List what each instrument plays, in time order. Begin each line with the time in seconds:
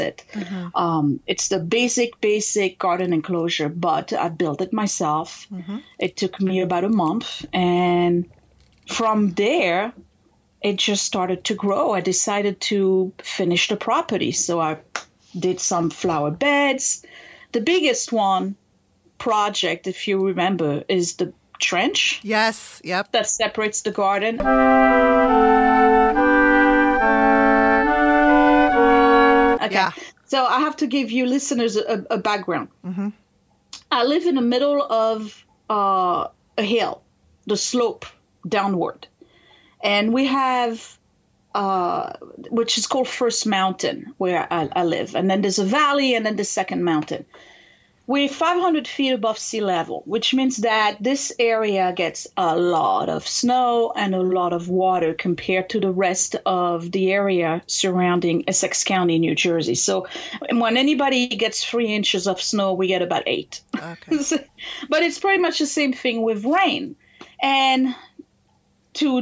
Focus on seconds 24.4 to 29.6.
24.40 clarinet C4, bassoon C4, oboe G4, flute E5
24.87 bassoon B3
25.27 bassoon A3, oboe A4, flute F#5
26.11 bassoon B3, clarinet D4, oboe G4, flute G5
26.98 clarinet A3, bassoon C#4, oboe A4
27.82 clarinet D4, bassoon D4, flute F#5
28.27 oboe B4
28.71 bassoon A#3, clarinet C#4, oboe C#5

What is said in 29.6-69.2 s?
Okay. Yeah. So I have to give you listeners a, a background. Mm-hmm. I live in the middle of uh, a hill, the slope downward. And we have uh, which is called First Mountain, where I, I, live. And then there's a valley, and then the second mountain. We're 500 feet above sea level, which means that this area gets a lot of snow and a lot of water compared to the rest of the area surrounding Essex County, New Jersey. So when anybody gets three inches of snow, we get about eight. Okay. but it's pretty much the same thing with rain. And to